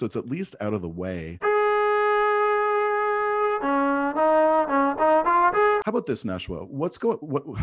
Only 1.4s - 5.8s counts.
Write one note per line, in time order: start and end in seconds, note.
1.42 3.61 G#4
3.61 4.15 C#4
4.15 4.68 D#4
4.68 4.95 C#4
4.98 5.25 D#4
5.25 5.52 F4
5.53 5.80 G#4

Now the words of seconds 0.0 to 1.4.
So it's at least out of the way.